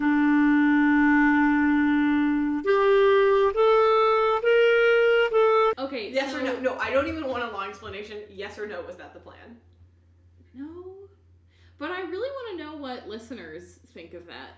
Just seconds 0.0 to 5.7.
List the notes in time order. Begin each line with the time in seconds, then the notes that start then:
0.00 D4
2.64 G4
3.53 A4
4.42 A#4
5.31 A4